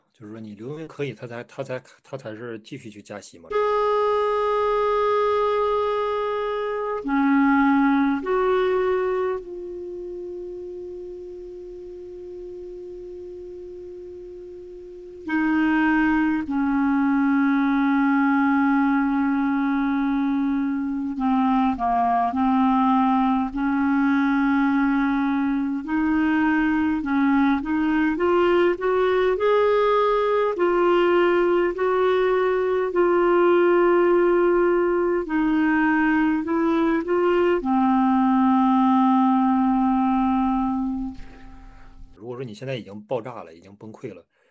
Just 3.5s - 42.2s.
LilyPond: \new Staff \with { instrumentName = "clarinet" } { \time 4/4 \tempo 4 = 51 gis'2. cis'4 | fis'4 f'2.~ | f'2 dis'4 cis'4~ | cis'2. c'8 ais8 |
c'4 cis'2 dis'4 | cis'8 dis'8 f'8 fis'8 gis'4 f'4 | fis'4 f'2 dis'4 | e'8 f'8 c'2. | }